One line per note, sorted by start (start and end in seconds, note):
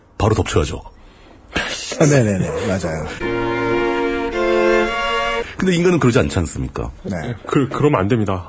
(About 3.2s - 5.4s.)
3.20 3.77 A#2
3.20 4.32 C#4
3.20 4.31 F4
3.20 4.31 A#4
3.77 4.32 A#3
4.32 4.88 A3
4.32 4.88 F4
4.32 4.85 C5
4.32 5.42 F5
4.85 5.42 A#3
4.85 5.41 C#5
4.91 5.42 A#4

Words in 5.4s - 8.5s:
근데 인간은 그러지 않지 않습니까? 네. 그, 그러면 안 됩니다.